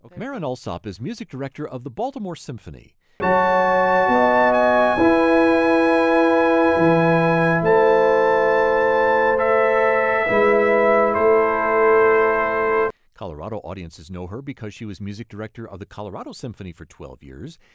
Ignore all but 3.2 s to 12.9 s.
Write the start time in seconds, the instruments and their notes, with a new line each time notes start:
3.20 tuba F#3, trombone F#4, horn C#5, trumpet A5
4.07 tuba B3, horn D#5
4.53 trumpet G#5
4.97 tuba E4, trombone E4, horn B4
6.77 tuba E3
7.61 tuba A3, horn C5, trumpet A5
9.37 trombone A4, trumpet E5
10.26 tuba G#3, trombone E4, horn B4
11.14 tuba A3, horn A4, trumpet C5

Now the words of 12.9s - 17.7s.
Colorado audiences know her because she was music director of the Colorado Symphony for 12 years